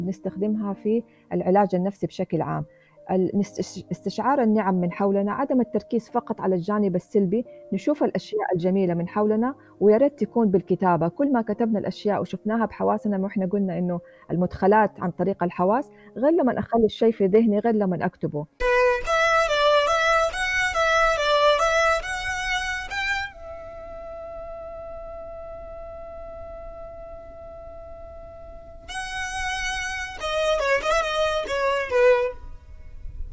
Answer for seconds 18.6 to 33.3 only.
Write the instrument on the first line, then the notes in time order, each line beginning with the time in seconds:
violin
18.60 B4
19.06 E5
19.48 D5
19.87 E5
20.33 F#5
20.74 E5
21.17 D5
21.59 E5
22.02 F#5
22.90 G5
23.33 E5
28.89 F#5
30.20 D#5
30.59 C#5
30.82 D#5
30.91 E5
31.02 D#5
31.47 C#5
31.90 B4